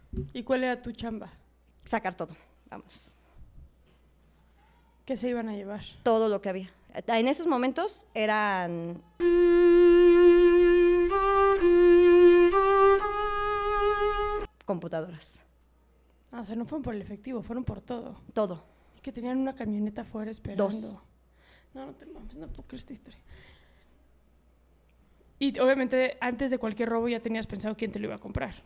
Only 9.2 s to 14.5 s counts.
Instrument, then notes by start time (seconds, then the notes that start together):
viola
9.20 F4
11.09 G4
11.61 F4
12.52 G4
12.99 G#4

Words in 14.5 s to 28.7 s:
computadoras. Ah, o sea, no fueron por el efectivo, fueron por todo. Todo. Y que tenían una camioneta afuera esperando. Dos. No, no te mames, no puedo creer esta historia. Y obviamente antes de cualquier robo ya tenías pensado quién te lo iba a comprar.